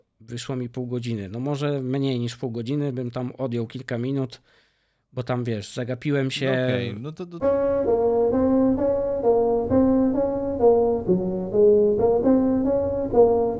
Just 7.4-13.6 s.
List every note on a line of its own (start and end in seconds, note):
7.41 7.86 C#4
7.86 8.32 A#3
8.32 8.77 C4
8.77 9.23 C#4
9.23 9.69 A#3
9.69 10.14 C4
10.14 10.59 C#4
10.59 11.05 A#3
11.07 11.52 F#3
11.52 11.97 G#3
11.98 12.21 A#3
12.23 12.64 C4
12.64 13.10 C#4
13.13 13.59 A#3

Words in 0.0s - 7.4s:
wyszło mi pół godziny. No może mniej niż pół godziny, bym tam odjął kilka minut, bo tam wiesz, zagapiłem się. No Okej, no to, to,